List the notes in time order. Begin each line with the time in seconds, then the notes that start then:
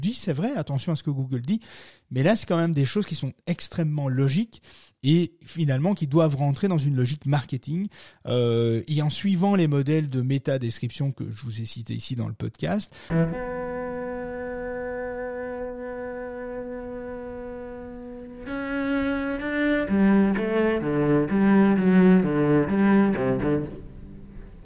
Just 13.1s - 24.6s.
13.10 E3
13.31 B3
18.46 C#4
19.40 D4
19.88 G3
20.37 A3
20.81 D3
21.30 G3
21.76 F#3
22.23 D3
22.67 G3
23.16 C3
23.42 D3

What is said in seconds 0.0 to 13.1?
dit, c'est vrai, attention à ce que Google dit, mais là c'est quand même des choses qui sont extrêmement logiques et finalement qui doivent rentrer dans une logique marketing euh, et en suivant les modèles de méta description que je vous ai cités ici dans le podcast,